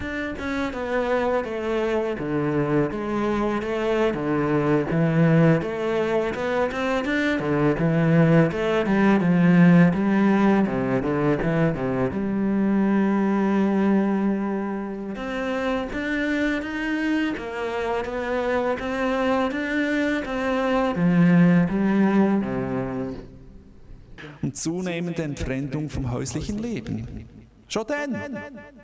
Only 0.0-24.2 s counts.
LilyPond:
\new Staff \with { instrumentName = "cello" } { \time 4/4 \tempo 4 = 83 d'8 cis'8 b4 a4 d4 | gis4 a8. d4 e4 a16~ | a8. b8 c'8 d'8 d8 e4 a16~ | a16 g8 f4 g4 c8 d8 e16~ |
e16 c8 g2.~ g16~ | g4 c'4 d'4 dis'4 | ais4 b4 c'4 d'4 | c'4 f4 g4 c4 | }